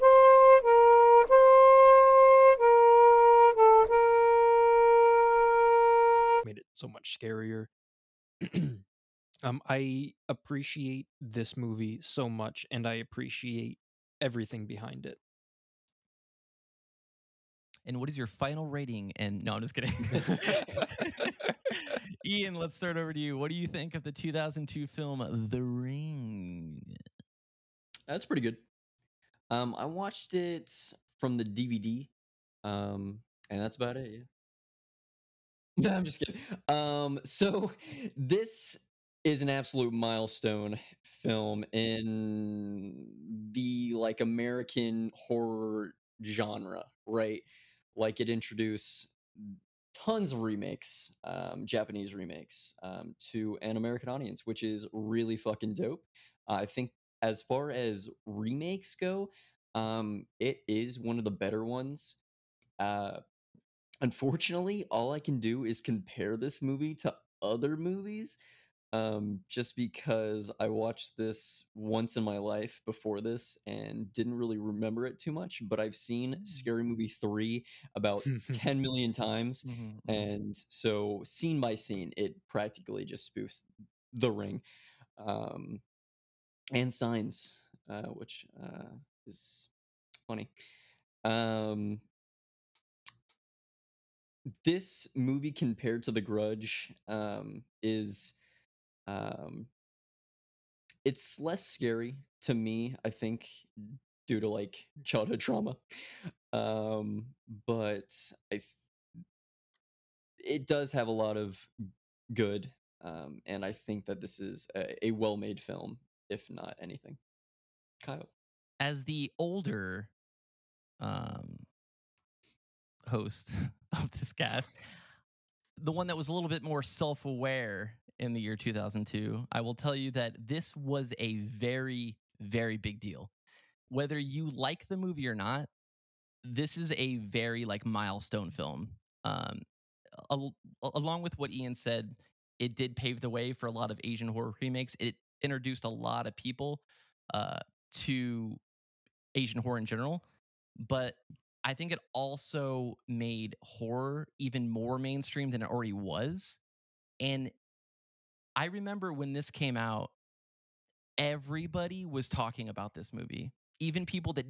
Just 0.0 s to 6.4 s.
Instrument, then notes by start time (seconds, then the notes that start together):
saxophone
0.00 C5
0.61 A#4
1.28 C5
2.57 A#4
3.54 A4
3.87 A#4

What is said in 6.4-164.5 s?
made it so much scarier um, i appreciate this movie so much and i appreciate everything behind it And what is your final rating? And no, I'm just kidding. Ian, let's start over to you. What do you think of the 2002 film The Ring? That's pretty good. Um, I watched it from the DVD, um, and that's about it. Yeah. No, I'm just kidding. Um, so this is an absolute milestone film in the like American horror genre, right? Like it introduced tons of remakes, um, Japanese remakes, um, to an American audience, which is really fucking dope. I think as far as remakes go, um, it is one of the better ones. Uh, unfortunately, all I can do is compare this movie to other movies um, just because I watched this once in my life before this and didn't really remember it too much. But I've seen Mm. Scary Movie 3 about 10 million times. Mhm, mhm. And so, scene by scene, it practically just spoofs the ring um, and signs, uh, which uh, is funny. Um, this movie compared to The Grudge um, is um, it's less scary to me, I think, due to like childhood trauma. Um, but I, it does have a lot of good, um, and I think that this is a, a well-made film, if not anything. Kyle, as the older um, host of this cast, the one that was a little bit more self aware in the year 2002, I will tell you that this was a very, very big deal. Whether you like the movie or not, this is a very like milestone film. Um, al- along with what Ian said, it did pave the way for a lot of Asian horror remakes. It introduced a lot of people uh, to Asian horror in general, but I think it also made horror even more mainstream than it already was. And I remember when this came out, everybody was talking about this movie. Even people that